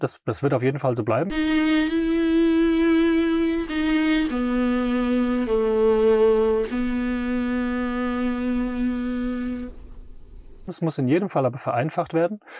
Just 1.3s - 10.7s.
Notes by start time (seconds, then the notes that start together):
1.30 D#4
1.89 E4
3.69 D#4
4.30 B3
5.47 A3
6.70 B3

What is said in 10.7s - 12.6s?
Es muss in jedem Fall aber vereinfacht werden,